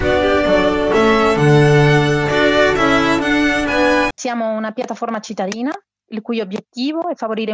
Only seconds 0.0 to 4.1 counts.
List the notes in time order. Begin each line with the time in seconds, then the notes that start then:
0.00 B3 D4 F#4 D5
0.21 G4
0.45 F#3 A4
0.91 A3 C#4 E5
1.36 D3 D4 F#5
2.28 D4 F#4 D5
2.75 C#4 E4 E5
3.19 D4 F#5
3.66 B3 B4 G#5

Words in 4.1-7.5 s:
Siamo una piattaforma cittadina il cui obiettivo è favorire